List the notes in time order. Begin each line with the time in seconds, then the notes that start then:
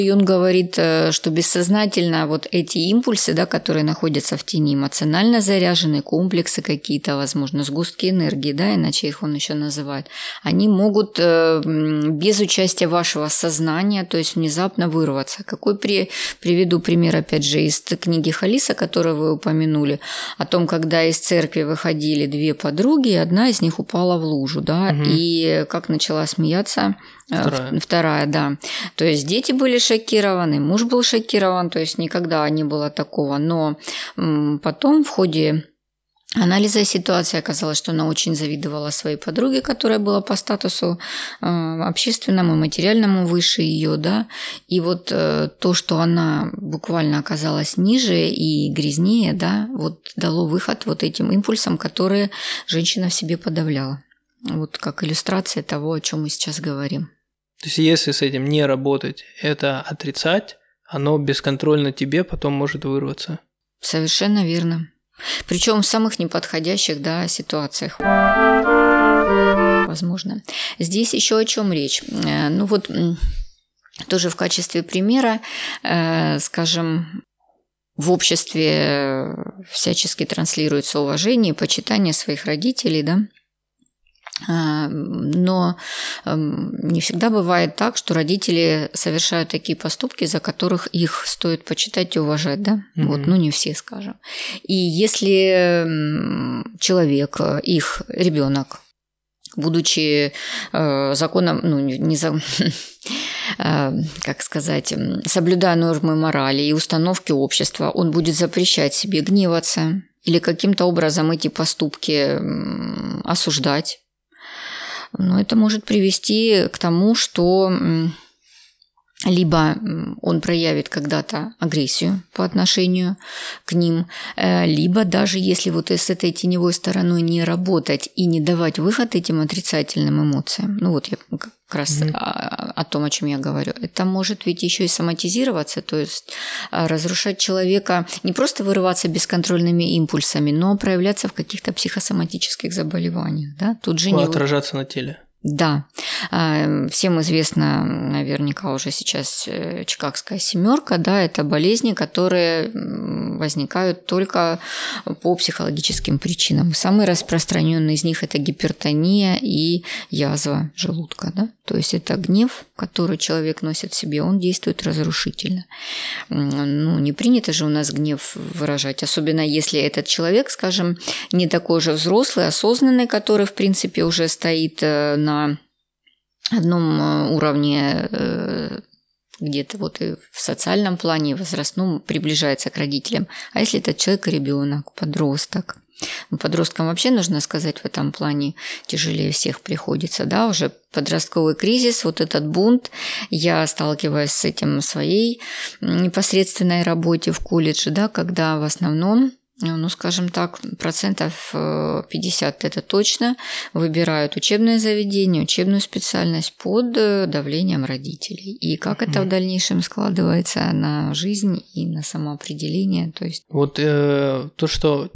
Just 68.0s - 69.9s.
68.00 G3 A#3 G4 E5
68.32 A3 C4
68.62 A#3 D4 F4 D5
68.97 A3
69.25 G3 G4 A#4
69.55 F4 A4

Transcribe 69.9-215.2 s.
возможно. Здесь еще о чем речь. Э, ну вот тоже в качестве примера, э, скажем, в обществе всячески транслируется уважение и почитание своих родителей, да, но эм, не всегда бывает так, что родители совершают такие поступки, за которых их стоит почитать и уважать, да? Mm-hmm. Вот, ну не все, скажем. И если человек, их ребенок, будучи э, законом, ну не за, э, как сказать, соблюдая нормы морали и установки общества, он будет запрещать себе гневаться или каким-то образом эти поступки осуждать но это может привести к тому, что либо он проявит когда-то агрессию по отношению к ним, э, либо даже если вот с этой теневой стороной не работать и не давать выход этим отрицательным эмоциям, ну вот я как раз mm-hmm. о, о том, о чем я говорю, это может ведь еще и соматизироваться, то есть а, разрушать человека, не просто вырываться бесконтрольными импульсами, но проявляться в каких-то психосоматических заболеваниях, да? Тут же не отражаться на теле. Да, а, всем известно наверняка уже сейчас э, Чикагская семерка, да, это болезни, которые возникают только по психологическим причинам. Самые распространенные из них это гипертония и язва желудка, да, то есть это гнев, который человек носит в себе, он действует разрушительно. Ну, не принято же у нас гнев выражать, особенно если этот человек, скажем, не такой же взрослый, осознанный, который, в принципе, уже стоит э, на на одном э, уровне э, где-то вот и в социальном плане, возрастном приближается к родителям. А если этот человек ребенок, подросток? Ну, подросткам вообще, нужно сказать, в этом плане тяжелее всех приходится, да, уже подростковый кризис, вот этот бунт, я сталкиваюсь с этим в своей непосредственной работе в колледже, да, когда в основном ну, скажем так, процентов 50 э, это точно, выбирают учебное заведение, учебную специальность под э, давлением родителей. И как это в дальнейшем складывается на жизнь и на самоопределение, то есть... Вот э, то, что